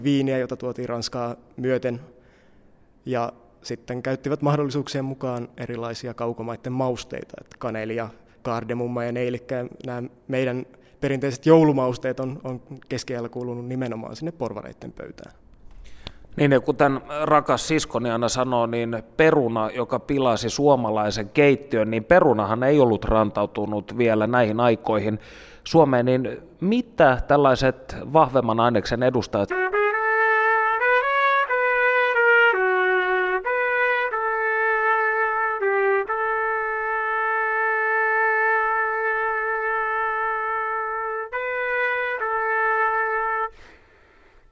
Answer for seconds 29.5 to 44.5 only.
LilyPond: \new Staff \with { instrumentName = "trumpet" } { \time 4/4 \tempo 4 = 137 fis'8 gis'8 a'2 b'8 cis''8~ | cis''8 b'4. ais'4 fis'4~ | fis'4 b'4. a'4.~ | a'2 g'4 a'4~ |
a'1~ | a'1~ | a'2. b'4~ | b'4 a'2. | }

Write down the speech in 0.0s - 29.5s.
viiniä, jota tuotiin Ranskaa myöten, ja sitten käyttivät mahdollisuuksien mukaan erilaisia kaukomaiden mausteita, että kanelia, kardemumma ja neilikkä, nämä meidän perinteiset joulumausteet on, on keskiajalla kuulunut nimenomaan sinne porvareiden pöytään. Niin ja kuten rakas siskoni aina sanoo, niin peruna, joka pilasi suomalaisen keittiön, niin perunahan ei ollut rantautunut vielä näihin aikoihin Suomeen, niin mitä tällaiset vahvemman aineksen edustajat